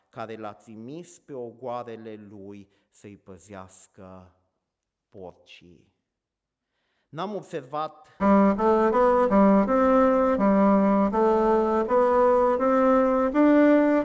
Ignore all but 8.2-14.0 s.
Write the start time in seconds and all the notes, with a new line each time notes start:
8.20 G3
8.57 A3
8.91 B3
9.29 G3
9.66 C4
10.38 G3
11.11 A3
11.88 B3
12.58 C4
13.33 D4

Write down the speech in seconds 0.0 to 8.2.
care l-a trimis pe ogoarele lui să-i păzească porcii. N-am observat